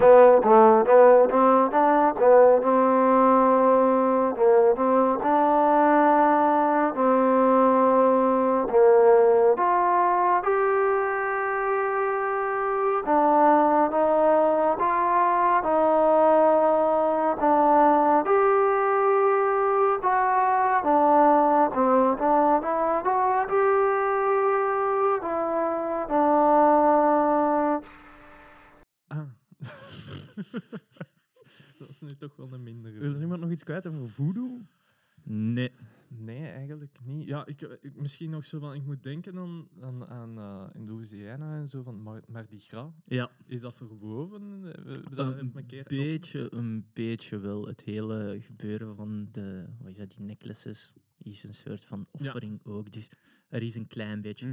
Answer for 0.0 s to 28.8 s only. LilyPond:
\new Staff \with { instrumentName = "trombone" } { \time 4/4 \tempo 4 = 69 b8 a8 b8 c'8 d'8 b8 c'4~ | c'4 ais8 c'8 d'2 | c'2 ais4 f'4 | g'2. d'4 |
dis'4 f'4 dis'2 | d'4 g'2 fis'4 | d'4 c'8 d'8 e'8 fis'8 g'4~ | g'4 e'4 d'2 | }